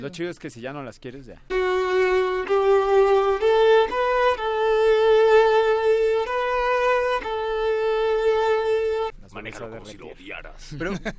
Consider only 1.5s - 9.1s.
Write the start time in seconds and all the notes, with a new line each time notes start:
1.50 F#4
2.47 G4
3.40 A4
3.90 B4
4.37 A4
6.26 B4
7.23 A4